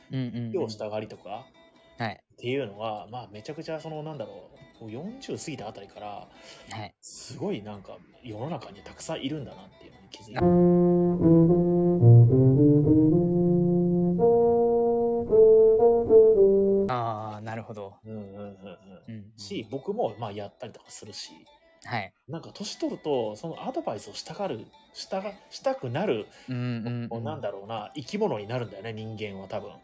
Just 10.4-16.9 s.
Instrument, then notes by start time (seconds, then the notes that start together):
tuba
10.40 F3
11.21 E3
11.48 F3
12.00 A#2
12.30 C3
12.56 D3
12.85 D#3
13.10 F3
14.18 A#3
15.29 A3
15.78 A#3
16.08 A3
16.35 G3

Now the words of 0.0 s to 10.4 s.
うんうんうん。教したがりとか、はい。っていうのは、まあ、めちゃくちゃ、その、なんだろう、もう40過ぎたあたりから、はい。すごいなんか、世の中にたくさんいるんだなっていうのに気づいた。